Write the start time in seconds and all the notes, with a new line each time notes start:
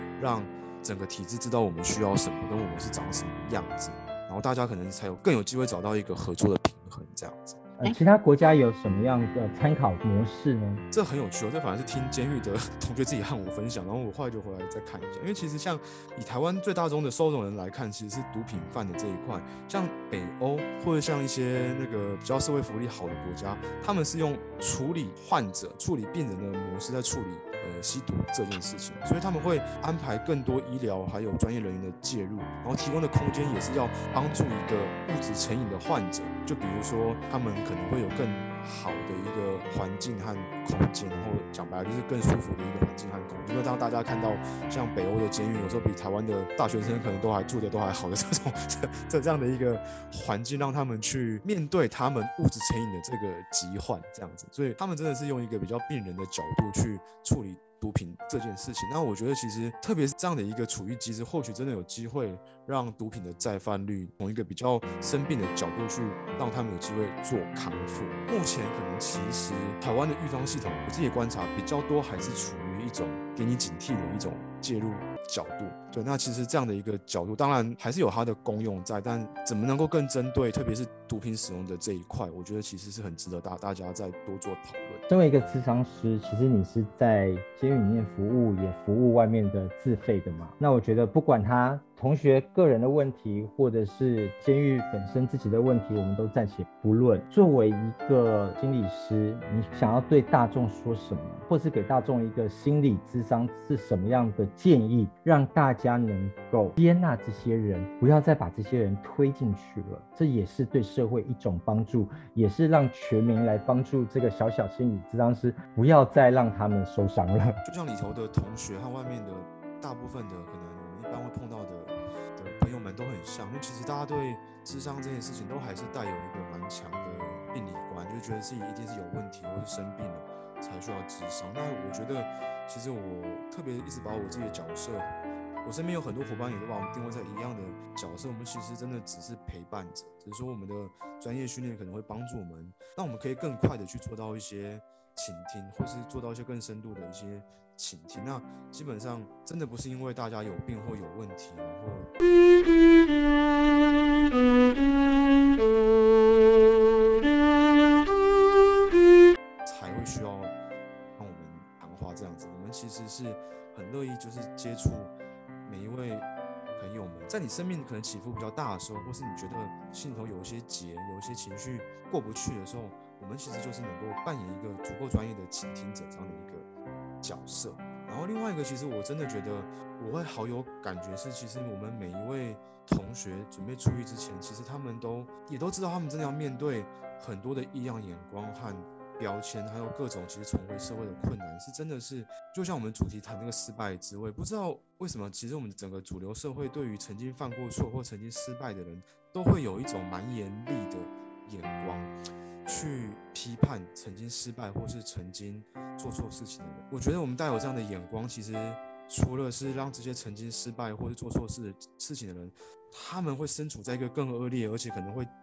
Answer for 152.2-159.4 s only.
152.20 F4
152.66 E4
153.07 D4
154.31 B3
154.76 C#4
155.57 A3
157.22 D4
158.06 G4
158.92 F4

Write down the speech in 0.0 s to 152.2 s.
让整个体制知道我们需要什么，跟我们是长什么样子，然后大家可能才有更有机会找到一个合作的平衡，这样子。其他国家有什么样的参考模式呢？这很有趣哦，这反而是听监狱的 同学自己和我分享，然后我后来就回来再看一下。因为其实像以台湾最大宗的收容人来看，其实是毒品犯的这一块。像北欧或者像一些那个比较社会福利好的国家，他们是用处理患者、处理病人的模式在处理呃吸毒这件事情，所以他们会安排更多医疗还有专业人员的介入，然后提供的空间也是要帮助一个物质成瘾的患者。就比如说他们。可能会有更好的一个环境和空间，然后讲白了就是更舒服的一个环境和空间。因为当大家看到像北欧的监狱，有时候比台湾的大学生可能都还住的都还好的这种这这样的一个环境，让他们去面对他们物质成瘾的这个疾患，这样子。所以他们真的是用一个比较病人的角度去处理毒品这件事情。那我觉得其实特别是这样的一个处遇机制，或许真的有机会让毒品的再犯率从一个比较生病的角度去让他们有机会做康复。目前可能其实台湾的预防系统，我自己观察比较多还是处于一种给你警惕的一种介入角度。对，那其实这样的一个角度，当然还是有它的功用在，但怎么能够更针对，特别是毒品使用的这一块，我觉得其实是很值得大大家再多做讨论。身为一个咨商师，其实你是在监狱里面服务，也服务外面的自费的嘛？那我觉得不管他。同学个人的问题，或者是监狱本身自己的问题，我们都暂且不论。作为一个心理师，你想要对大众说什么，或是给大众一个心理咨商是什么样的建议，让大家能够接纳这些人，不要再把这些人推进去了。这也是对社会一种帮助，也是让全民来帮助这个小小心理咨商师，不要再让他们受伤了。就像里头的同学和外面的大部分的可能般会碰到的的。朋友们都很像，因为其实大家对智商这件事情都还是带有一个蛮强的病理观，就觉得自己一定是有问题或是生病了才需要智商。那我觉得，其实我特别一直把我自己的角色，我身边有很多伙伴也都把我们定位在一样的角色。我们其实真的只是陪伴者，只是说我们的专业训练可能会帮助我们，让我们可以更快的去做到一些倾听，或是做到一些更深度的一些倾听。那基本上真的不是因为大家有病或有问题，然后。